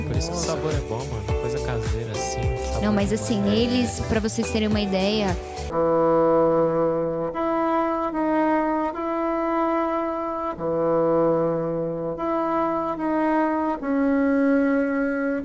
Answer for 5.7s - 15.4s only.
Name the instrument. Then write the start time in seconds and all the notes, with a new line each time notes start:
bassoon
5.70 E3
7.33 E4
8.12 D#4
8.93 E4
10.57 E3
12.16 E4
12.97 D#4
13.80 C#4